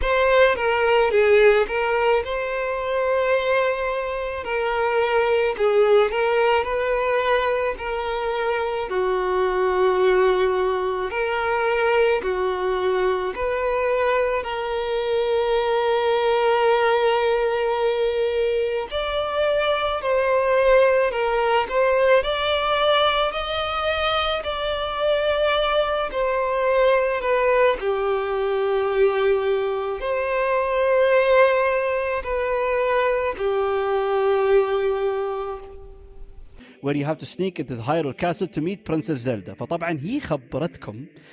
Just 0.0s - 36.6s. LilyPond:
\new Staff \with { instrumentName = "violin" } { \time 4/4 \tempo 4 = 54 c''8 ais'8 gis'8 ais'8 c''2 | ais'4 gis'8 ais'8 b'4 ais'4 | fis'2 ais'4 fis'4 | b'4 ais'2.~ |
ais'4 d''4 c''4 ais'8 c''8 | d''4 dis''4 d''4. c''8~ | c''8 b'8 g'2 c''4~ | c''4 b'4 g'2 | }